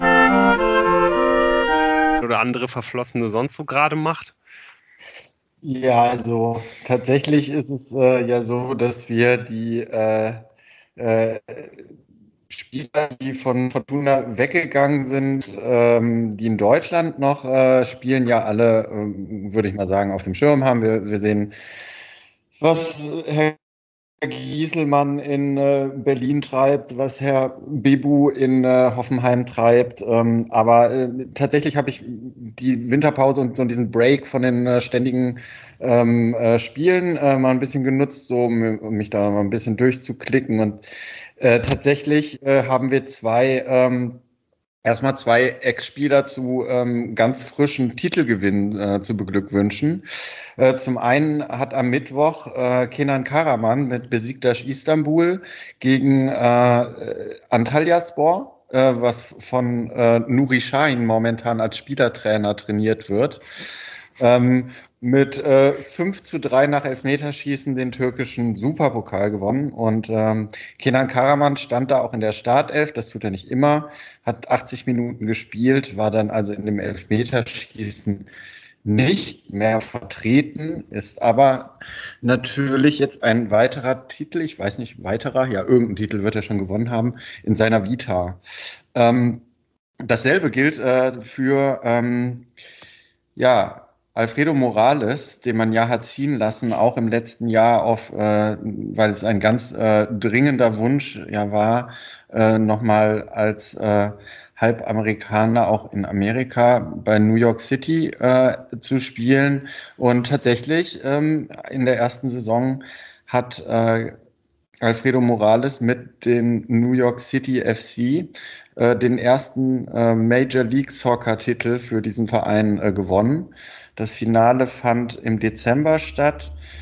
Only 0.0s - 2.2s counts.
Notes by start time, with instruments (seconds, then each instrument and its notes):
0.00 bassoon F3, clarinet C4, oboe A4, flute F5
0.27 bassoon G3, oboe A#4
0.55 bassoon A3, clarinet F4, flute C5, oboe C5
0.83 bassoon F3, oboe A4
1.08 bassoon C4, oboe A#4, flute D5
1.66 clarinet D#4, bassoon D#4, flute G5